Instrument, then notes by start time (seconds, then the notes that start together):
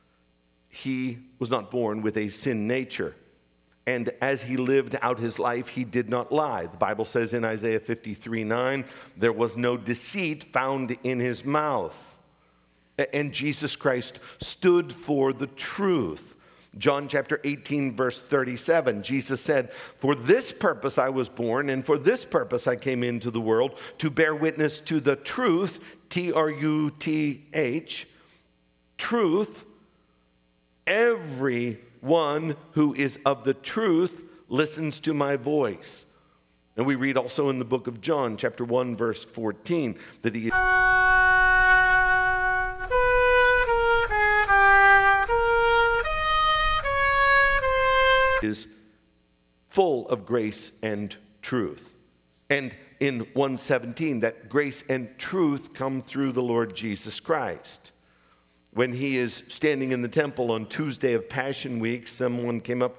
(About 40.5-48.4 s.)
oboe
40.50 F#4
42.90 B4
43.67 A#4
44.09 G#4
44.47 G4
45.28 A#4
46.03 D#5
46.83 C#5
47.61 C5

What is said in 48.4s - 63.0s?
is full of grace and truth. And in 117 that grace and truth come through the Lord Jesus Christ. When he is standing in the temple on Tuesday of Passion Week, someone came up